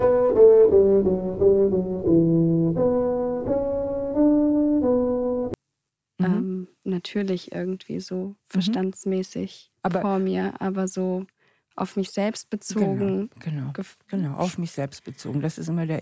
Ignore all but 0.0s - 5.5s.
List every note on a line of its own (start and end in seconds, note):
0.00 0.34 B3
0.34 0.69 A3
0.70 1.04 G3
1.04 1.38 F#3
1.39 1.70 G3
1.70 2.05 F#3
2.06 2.75 E3
2.76 3.45 B3
3.46 4.14 C#4
4.14 4.81 D4
4.81 5.50 B3